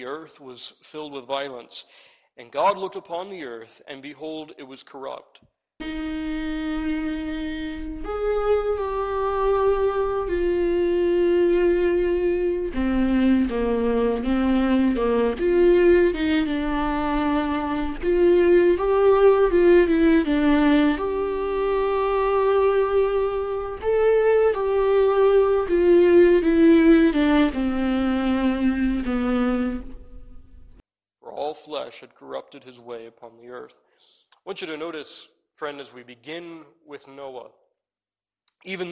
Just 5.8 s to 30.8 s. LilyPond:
\new Staff \with { instrumentName = "viola" } { \time 4/4 \tempo 4 = 80 dis'2. gis'4 | g'2 f'2~ | f'4~ f'16 c'4 ais4 c'8.~ | c'16 ais8 f'4 dis'8 d'4.~ d'16~ |
d'16 f'4 g'4 f'8 e'8 d'8.~ | d'16 g'2.~ g'8. | a'4 g'4. f'4 e'8~ | e'8 d'8 c'2 b4 | }